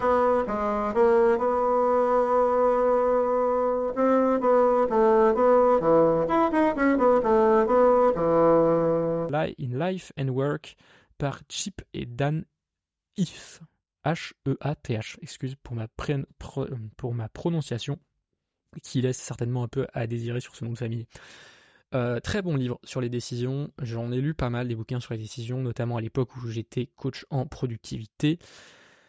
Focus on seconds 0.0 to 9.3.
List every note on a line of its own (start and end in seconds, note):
0.00 0.44 B3
0.47 0.93 G#3
0.93 1.37 A#3
1.37 3.93 B3
3.95 4.40 C4
4.40 4.86 B3
4.89 5.34 A3
5.34 5.79 B3
5.79 6.26 E3
6.28 6.51 E4
6.51 6.75 D#4
6.75 6.97 C#4
6.97 7.21 B3
7.22 7.66 A3
7.66 8.12 B3
8.14 9.29 E3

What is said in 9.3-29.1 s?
Life and Work par Chip et Dan Heath. H-E-A-T-H, excuse pour ma, pour ma prononciation, qui laisse certainement un peu à désirer sur ce nom de famille. Euh, très bon livre sur les décisions. J'en ai lu pas mal des bouquins sur les décisions, notamment à l'époque où j'étais coach en productivité.